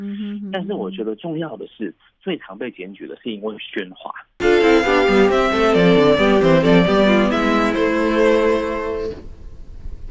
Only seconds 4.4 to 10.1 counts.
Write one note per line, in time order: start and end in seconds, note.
4.40 4.61 D4
4.40 4.61 F4
4.40 4.84 A4
4.40 5.30 F5
4.61 4.83 C4
4.61 4.83 E4
4.83 5.06 B3
4.83 5.06 D4
4.83 5.51 G4
5.06 5.29 G3
5.06 5.29 B3
5.29 5.51 C4
5.29 6.16 C4
5.29 5.73 E5
5.51 5.75 A3
5.51 6.18 A4
5.73 5.95 F3
5.73 6.41 D5
5.95 6.17 D3
6.16 6.40 G3
6.16 6.39 B3
6.16 6.62 G4
6.40 6.64 E3
6.40 6.84 C4
6.40 6.64 C5
6.62 6.86 F3
6.62 6.84 A4
6.62 7.30 D5
6.84 7.30 G3
6.84 7.74 B3
6.84 7.07 G4
7.07 7.29 F4
7.29 7.75 G#3
7.29 9.08 E4
7.29 7.73 E5
7.73 9.10 A3
7.73 9.11 A3
7.73 9.07 C5